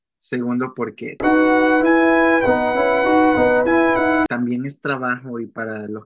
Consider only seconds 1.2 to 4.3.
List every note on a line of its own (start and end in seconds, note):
1.20 1.81 D#4
1.20 1.80 F#4
1.20 4.26 B4
1.20 1.84 F#5
1.80 2.41 E4
1.80 2.43 E4
1.80 2.41 G#5
2.41 2.75 B3
2.41 2.75 D#4
2.41 3.63 F#5
2.75 3.04 C#4
2.75 3.05 E4
3.04 3.34 D#4
3.04 3.35 F#4
3.35 3.65 B3
3.35 3.66 D#4
3.65 3.95 E4
3.65 4.26 E4
3.65 3.95 G#5
3.95 4.26 D#4
3.95 4.26 F#5